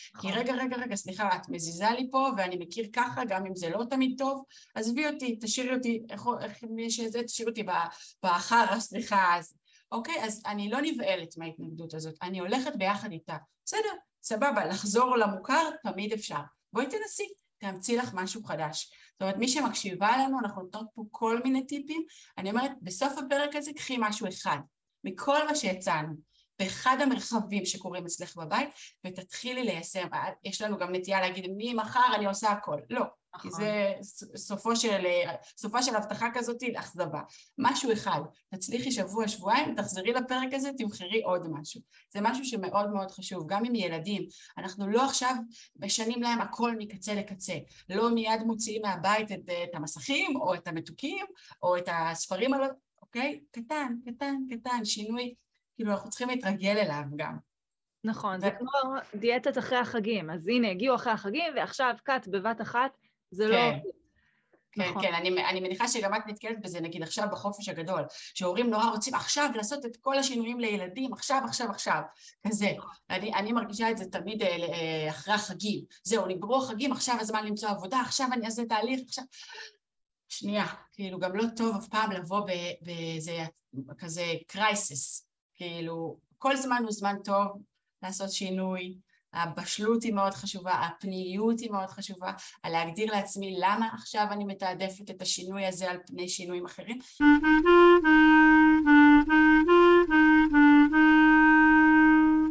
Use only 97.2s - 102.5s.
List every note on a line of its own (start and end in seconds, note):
97.20 97.39 D4
97.40 97.61 D#4
97.62 98.01 F4
98.01 98.82 D#4
98.83 99.23 D4
99.26 99.64 D#4
99.64 100.05 F4
100.07 100.47 D#4
100.49 100.89 D4
100.89 102.51 D#4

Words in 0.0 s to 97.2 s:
כי רגע, רגע, רגע, סליחה, את מזיזה לי פה ואני מכיר ככה, גם אם זה לא תמיד טוב, עזבי אותי, תשאירי אותי, איך, איך מי שזה, תשאירי אותי בחרא, סליחה, אז אוקיי? אז אני לא נבהלת מההתנגדות הזאת, אני הולכת ביחד איתה. בסדר, סבבה, לחזור למוכר תמיד אפשר. בואי תנסי, תאמצי לך משהו חדש. זאת אומרת, מי שמקשיבה לנו, אנחנו נותנות פה כל מיני טיפים. אני אומרת, בסוף הפרק הזה קחי משהו אחד, מכל מה שהצענו, באחד המרחבים שקורים אצלך בבית, ותתחילי ליישם. יש לנו גם נטייה להגיד, ממחר אני עושה הכל. לא, כי נכון. זה סופו של, סופה של הבטחה כזאת לאכזבה. משהו אחד, תצליחי שבוע, שבועיים, תחזרי לפרק הזה, תבחרי עוד משהו. זה משהו שמאוד מאוד חשוב, גם עם ילדים. אנחנו לא עכשיו משנים להם הכל מקצה לקצה. לא מיד מוציאים מהבית את, את המסכים, או את המתוקים, או את הספרים, אוקיי? קטן, קטן, קטן, שינוי. כאילו, אנחנו צריכים להתרגל אליו גם. נכון, זה כמו דיאטת אחרי החגים. אז הנה, הגיעו אחרי החגים, ועכשיו קאט בבת אחת, זה לא... כן. כן, נכון. כן, אני, אני מניחה שגם את נתקלת בזה, נגיד עכשיו בחופש הגדול, שהורים נורא רוצים עכשיו לעשות את כל השינויים לילדים, עכשיו, עכשיו, עכשיו, כזה. אני, אני מרגישה את זה תמיד אה, אה, אחרי החגים. זהו, נגמרו החגים, עכשיו הזמן למצוא עבודה, עכשיו אני אעשה תהליך, עכשיו... שנייה, כאילו גם לא טוב אף פעם לבוא באיזה כזה קרייסס, כאילו כל זמן הוא זמן טוב לעשות שינוי, הבשלות היא מאוד חשובה, הפניות היא מאוד חשובה, על להגדיר לעצמי למה עכשיו אני מתעדפת את השינוי הזה על פני שינויים אחרים,